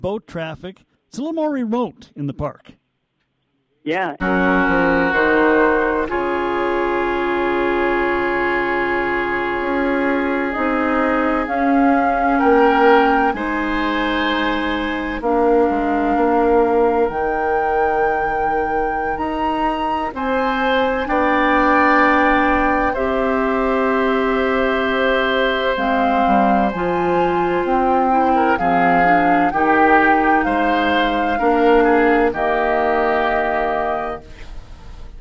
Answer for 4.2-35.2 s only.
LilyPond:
<<
  \new Staff \with { instrumentName = "flute" } { \time 4/4 \tempo 4 = 64 ais'4 c''4 cis''2~ | cis''2~ cis''8. dis''4 f''16~ | f''8. g''4 gis''2 f''16~ | f''4.~ f''16 g''2~ g''16 |
ais''4 gis''4 g''2 | e''2. f''4 | gis''4 g''4 f''4 g''4 | f''2 dis''2 | }
  \new Staff \with { instrumentName = "oboe" } { \time 4/4 fis'2 gis'2~ | gis'1~ | gis'8. ais'4 c''2 ais'16~ | ais'1~ |
ais'4 c''4 d''2 | c''1~ | c''4.~ c''16 ais'16 gis'4 g'4 | c''4 ais'8 gis'8 g'2 | }
  \new Staff \with { instrumentName = "clarinet" } { \time 4/4 cis'4 dis'4 f'2~ | f'2~ f'8. dis'4 cis'16~ | cis'4.~ cis'16 dis'2 d'16~ | d'4.~ d'16 dis'2~ dis'16~ |
dis'2 d'2 | g'2. c'4 | f'4. e'8 c'8 d'8 dis'4~ | dis'4 d'4 ais2 | }
  \new Staff \with { instrumentName = "bassoon" } { \time 4/4 fis8 f8 dis4 cis2~ | cis4.~ cis16 cis'4 c'4 cis'16~ | cis'8. ais4 gis2 ais16~ | ais16 gis8 ais4 dis2~ dis16 |
dis'4 c'4 b2 | c'2. gis8 g8 | f4 c'4 f4 dis4 | gis4 ais4 dis2 | }
>>